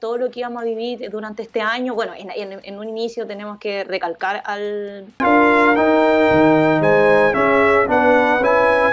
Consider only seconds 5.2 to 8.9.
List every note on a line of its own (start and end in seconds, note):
5.20 5.76 D4
5.20 5.73 F4
5.20 6.81 A#4
5.20 5.75 F5
5.75 7.32 D#4
5.75 6.30 D#4
5.75 6.81 G5
6.30 6.80 D#3
6.80 7.33 G#3
6.80 7.34 C5
6.80 7.33 G#5
7.32 7.85 C#4
7.32 7.88 C#4
7.32 7.88 G#4
7.32 7.86 E5
7.87 8.39 B3
7.87 8.40 D4
7.87 8.92 B4
7.87 8.43 F#5
8.39 8.92 C#4
8.39 8.92 E4
8.39 8.92 G#5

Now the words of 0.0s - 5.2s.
todo lo que íbamos a vivir durante este año. Bueno, en, un inicio tenemos que recalcar al,